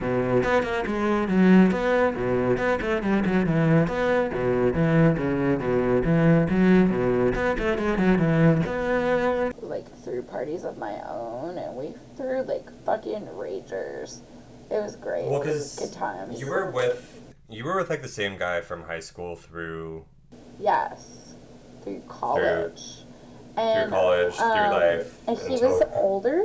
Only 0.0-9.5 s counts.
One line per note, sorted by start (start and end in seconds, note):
0.00 0.43 B2
0.43 0.62 B3
0.62 0.84 A#3
0.86 1.28 G#3
1.28 1.71 F#3
1.71 2.14 B3
2.15 2.57 B2
2.57 2.79 B3
2.81 3.02 A3
3.02 3.24 G3
3.25 3.46 F#3
3.46 3.87 E3
3.87 4.30 B3
4.34 4.73 B2
4.73 5.16 E3
5.17 5.59 C#3
5.59 6.03 B2
6.04 6.47 E3
6.49 6.90 F#3
6.90 7.33 B2
7.35 7.56 B3
7.58 7.77 A3
7.77 7.98 G#3
7.98 8.18 F#3
8.18 8.61 E3
8.65 9.52 B3